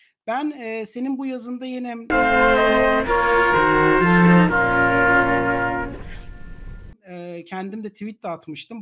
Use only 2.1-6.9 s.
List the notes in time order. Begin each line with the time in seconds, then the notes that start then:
2.10 A3 C4 C5 F5
2.55 D#5
3.05 A#3 F4 A#4 C#5
3.54 D#3 F#4 C5
4.00 F3 F4 A4
4.27 D#4
4.48 A#2 C#4 F4 A#4